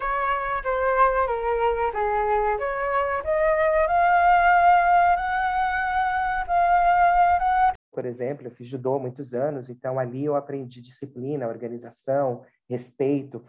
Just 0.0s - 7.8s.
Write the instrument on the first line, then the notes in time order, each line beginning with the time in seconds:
flute
0.00 C#5
0.63 C5
1.27 A#4
1.93 G#4
2.58 C#5
3.24 D#5
3.87 F5
5.16 F#5
6.47 F5
7.38 F#5